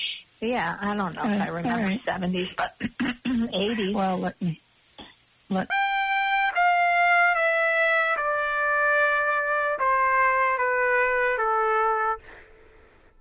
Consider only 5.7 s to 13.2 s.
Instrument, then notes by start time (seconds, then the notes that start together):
trumpet
5.70 G5
6.55 F5
7.35 E5
8.16 D5
9.79 C5
10.57 B4
11.38 A4